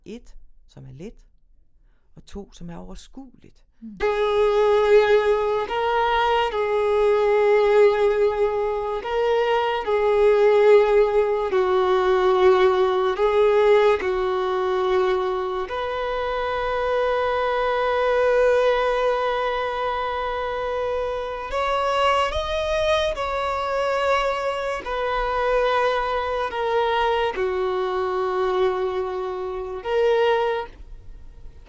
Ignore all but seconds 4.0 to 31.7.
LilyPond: \new Staff \with { instrumentName = "violin" } { \time 4/4 \tempo 4 = 72 gis'2 ais'4 gis'4~ | gis'2 ais'4 gis'4~ | gis'4 fis'2 gis'4 | fis'2 b'2~ |
b'1~ | b'4 cis''4 dis''4 cis''4~ | cis''4 b'2 ais'4 | fis'2. ais'4 | }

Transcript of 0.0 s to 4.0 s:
Et, som er let, og to, som er overskueligt, mm.